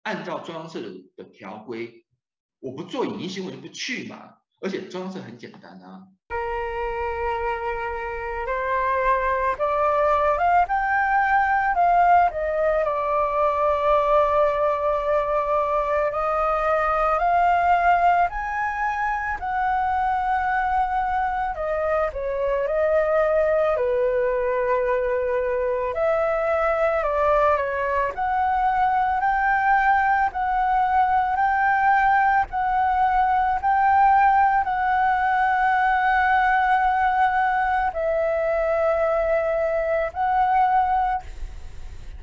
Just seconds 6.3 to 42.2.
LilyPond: \new Staff \with { instrumentName = "flute" } { \time 4/4 \tempo 4 = 55 ais'2 c''4 d''8. f''16 | g''4 f''8 dis''8 d''2~ | d''4 dis''4 f''4 gis''4 | fis''2 dis''8 cis''8 dis''4 |
b'2 e''4 d''8 cis''8 | fis''4 g''4 fis''4 g''4 | fis''4 g''4 fis''2~ | fis''4 e''2 fis''4 | }